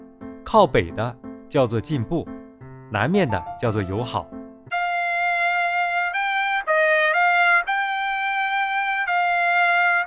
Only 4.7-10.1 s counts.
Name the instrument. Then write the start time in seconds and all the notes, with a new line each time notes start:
trumpet
4.71 F5
6.13 G5
6.66 D#5
7.13 F5
7.66 G5
9.07 F5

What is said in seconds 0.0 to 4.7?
靠北的叫做进步，南面的叫做友好。